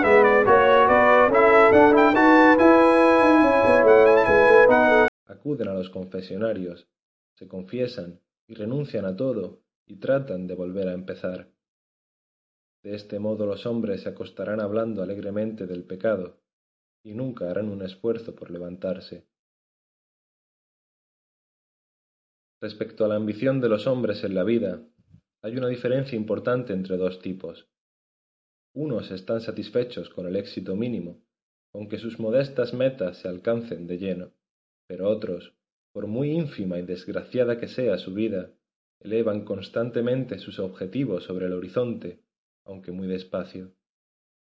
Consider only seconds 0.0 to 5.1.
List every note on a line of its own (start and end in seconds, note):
0.00 0.46 G#3
0.00 0.45 B3
0.00 0.42 B4
0.00 0.23 E5
0.23 0.44 D5
0.45 0.88 A#3
0.45 1.30 F#4
0.45 0.88 C#5
0.45 0.86 C#5
0.86 1.27 B3
0.86 1.27 B4
0.86 1.30 D5
1.27 1.70 C#4
1.27 1.73 E4
1.27 2.12 A4
1.33 1.72 E5
1.71 2.13 D4
1.71 1.91 D4
1.71 1.93 F#5
1.91 2.12 E4
1.91 2.15 G5
2.13 2.55 D#4
2.13 2.57 F#4
2.13 3.40 B4
2.13 2.57 A5
2.57 4.67 E4
2.57 3.21 E4
2.57 3.85 G#5
3.21 3.41 D#4
3.41 3.62 C#4
3.41 4.26 C#5
3.66 3.83 B3
3.83 4.25 A3
3.83 4.06 F#5
4.06 4.16 G#5
4.16 4.24 A5
4.24 4.46 G#3
4.24 4.88 B4
4.24 4.66 G#5
4.46 4.68 A3
4.67 5.08 B3
4.67 5.08 D#4
4.67 5.08 F#5
4.88 5.08 A4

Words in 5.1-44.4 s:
acuden a los confesionarios, se confiesan y renuncian a todo y tratan de volver a empezar. De este modo los hombres se acostarán hablando alegremente del pecado y nunca harán un esfuerzo por levantarse. Respecto a la ambición de los hombres en la vida, hay una diferencia importante entre dos tipos. unos están satisfechos con el éxito mínimo, con que sus modestas metas se alcancen de lleno, pero otros, por muy ínfima y desgraciada que sea su vida, elevan constantemente sus objetivos sobre el horizonte, aunque muy despacio.